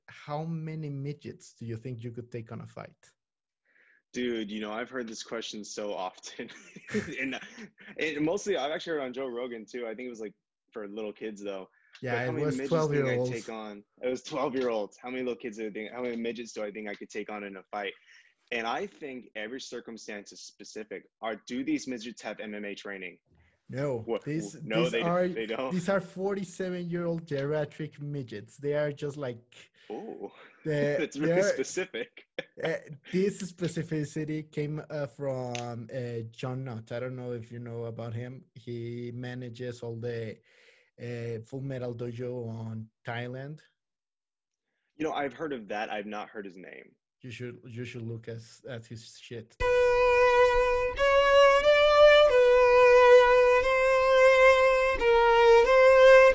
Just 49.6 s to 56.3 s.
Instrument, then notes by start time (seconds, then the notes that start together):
violin
49.60 B4
50.97 C#5
51.63 D5
52.29 B4
53.63 C5
54.99 A#4
55.65 C5